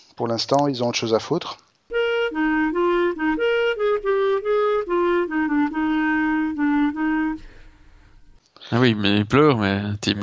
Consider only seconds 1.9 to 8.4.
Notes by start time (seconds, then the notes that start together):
1.90 A#4
2.31 D#4
2.71 F4
3.15 D#4
3.37 A#4
3.76 G#4
4.03 G4
4.41 G#4
4.86 F4
5.27 D#4
5.47 D4
5.70 D#4
6.54 D4
6.92 D#4